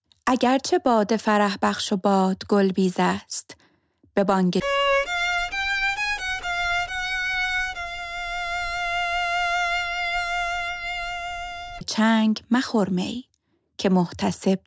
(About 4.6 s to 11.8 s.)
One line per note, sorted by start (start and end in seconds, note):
4.61 5.05 C#5
5.05 5.50 F5
5.51 5.96 G5
5.96 6.18 G#5
6.18 6.40 F#5
6.42 6.87 F5
6.87 7.74 F#5
7.74 11.80 F5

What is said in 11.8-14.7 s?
چنگ مخور می که محتسب